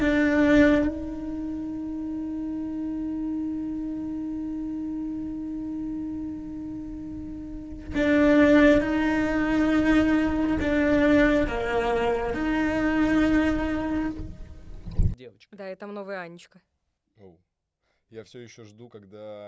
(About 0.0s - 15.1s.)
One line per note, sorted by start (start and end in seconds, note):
0.00 0.87 D4
0.87 7.93 D#4
7.94 8.80 D4
8.80 10.57 D#4
10.60 11.47 D4
11.47 12.33 A#3
12.33 14.10 D#4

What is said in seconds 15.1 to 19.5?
девочка. Да, и там новая Анечка. Оу. Я все еще жду, когда